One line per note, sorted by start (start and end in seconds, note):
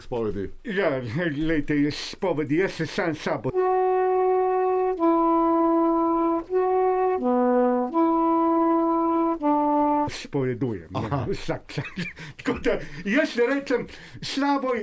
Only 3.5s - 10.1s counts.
3.50 4.95 F#4
4.95 6.41 E4
6.47 7.18 F#4
7.18 7.89 B3
7.89 9.36 E4
9.37 10.08 D4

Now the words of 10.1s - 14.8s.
spovedujem. Vsak. Tako da jaz ne rečem, slabo